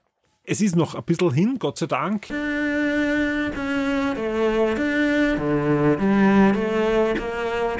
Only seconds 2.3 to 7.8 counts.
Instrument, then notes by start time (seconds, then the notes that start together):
cello
2.30 D4
3.55 C#4
4.16 A3
4.77 D4
5.37 D3
5.98 G3
6.54 A3
7.18 A#3